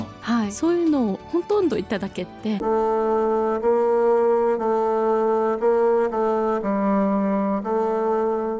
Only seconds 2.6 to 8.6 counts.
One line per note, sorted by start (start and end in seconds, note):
2.60 3.60 A3
3.61 4.58 A#3
4.58 5.58 A3
5.59 6.09 A#3
6.10 6.60 A3
6.62 7.62 G3
7.63 8.60 A3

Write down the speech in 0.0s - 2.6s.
はい。はい。そういうのをほとんどいただけて。